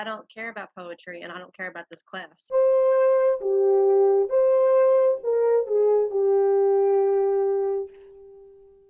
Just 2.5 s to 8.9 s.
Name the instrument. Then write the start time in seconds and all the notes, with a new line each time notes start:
horn
2.50 C5
3.41 G4
4.29 C5
5.23 A#4
5.67 G#4
6.10 G4